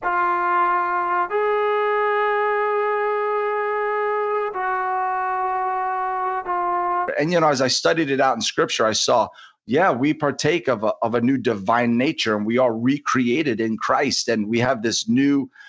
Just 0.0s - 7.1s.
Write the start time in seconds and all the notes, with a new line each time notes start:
0.03 F4
1.30 G#4
4.53 F#4
6.45 F4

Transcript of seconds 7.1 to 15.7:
And you know as i studied it out in scripture i saw yeah we partake of a, of a new divine nature and we are recreated in christ and we have this new